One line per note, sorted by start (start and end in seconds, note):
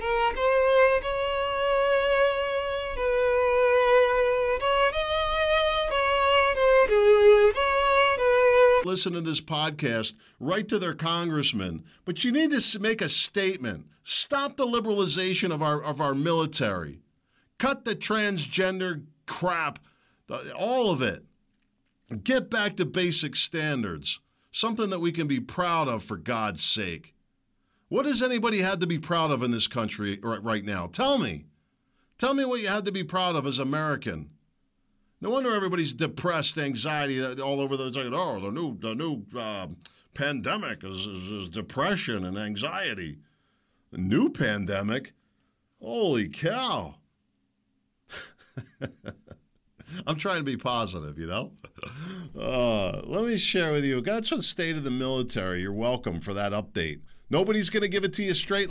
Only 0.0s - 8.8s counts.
0.00 0.33 A#4
0.36 1.01 C5
1.02 2.96 C#5
2.96 4.59 B4
4.59 4.92 C#5
4.92 5.90 D#5
5.90 6.55 C#5
6.55 6.87 C5
6.88 7.54 G#4
7.54 8.17 C#5
8.17 8.83 B4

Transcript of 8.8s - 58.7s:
listen to this podcast, write to their congressman, but you need to make a statement. Stop the liberalization of our, of our military. Cut the transgender crap, all of it. Get back to basic standards, something that we can be proud of, for God's sake. What does anybody have to be proud of in this country right now? Tell me. Tell me what you have to be proud of as American. No wonder everybody's depressed, anxiety all over the. Like, oh, the new the new uh, pandemic is, is, is, depression and anxiety. The new pandemic, holy cow! I'm trying to be positive, you know. Uh, let me share with you. That's the state of the military. You're welcome for that update. Nobody's going to give it to you straight